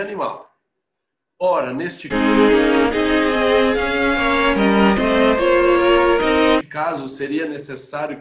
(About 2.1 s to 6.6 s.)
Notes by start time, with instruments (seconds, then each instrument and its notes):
2.10 cello G#3, viola C4, violin D#4 G#4
2.51 cello A#3, viola C#4
2.90 cello C4, viola D#4, violin G#4 D#5
3.35 viola C4
3.74 cello C#4, viola C#4, violin F5
4.17 cello A#3, violin C#5
4.55 cello G3, violin A#4 D#5
4.95 cello A3, viola C4, violin C5
5.37 cello A#3, viola F4, violin C#5
5.77 violin A#4
6.18 cello C4, viola D#4, violin D#5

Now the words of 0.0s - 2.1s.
animal. Ora, neste